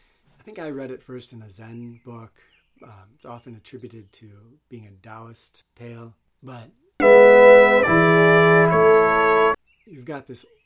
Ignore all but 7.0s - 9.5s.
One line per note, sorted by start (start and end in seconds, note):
7.00 7.85 G#3
7.00 7.85 B3
7.00 7.85 B4
7.00 7.82 E5
7.82 8.72 E3
7.82 9.55 E4
7.82 8.67 D5
7.89 8.71 G#4
8.70 9.55 A3
8.70 9.55 A4
8.70 9.54 C#5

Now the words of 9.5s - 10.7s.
you've got this